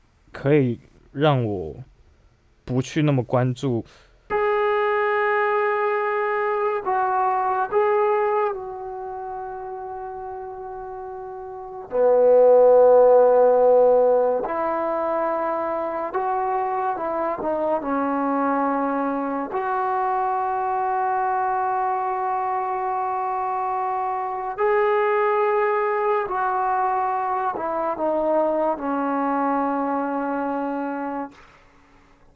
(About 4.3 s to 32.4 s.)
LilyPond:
\new Staff \with { instrumentName = "trombone" } { \time 4/4 \tempo 4 = 71 gis'2. fis'4 | gis'4 fis'2.~ | fis'4 b2. | e'2 fis'4 e'8 dis'8 |
cis'2 fis'2~ | fis'1 | gis'2 fis'4. e'8 | dis'4 cis'2. | }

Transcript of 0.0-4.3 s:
可以让我不去那么关注